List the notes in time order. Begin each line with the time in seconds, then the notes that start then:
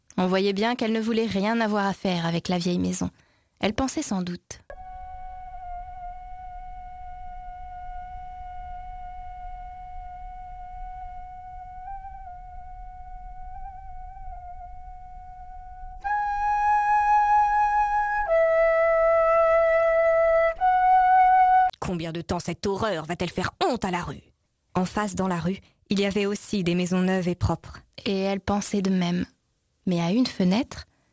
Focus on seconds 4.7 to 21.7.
4.70 F#5
16.04 G#5
18.26 E5
20.57 F#5